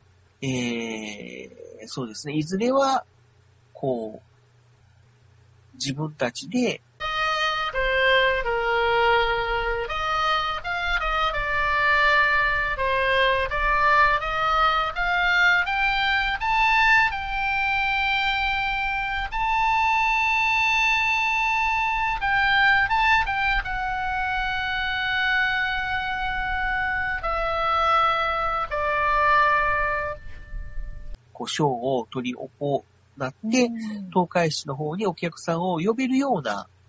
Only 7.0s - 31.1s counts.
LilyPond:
\new Staff \with { instrumentName = "oboe" } { \time 4/4 \tempo 4 = 83 dis''4 c''4 ais'2 | dis''4 f''8 dis''8 d''2 | c''4 d''4 dis''4 f''4 | g''4 a''4 g''2~ |
g''4 a''2.~ | a''4 g''4 a''8 g''8 fis''4~ | fis''1 | e''2 d''2 | }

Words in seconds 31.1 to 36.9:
こう、賞を取り行って、うん東海市の方にお客さんを呼べるような、